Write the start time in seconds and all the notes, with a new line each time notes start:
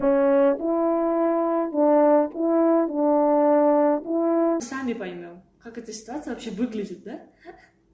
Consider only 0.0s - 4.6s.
0.00 C#4
0.59 E4
1.72 D4
2.34 E4
2.87 D4
4.04 E4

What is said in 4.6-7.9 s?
сами поймем, как эта ситуация вообще выглядит, да?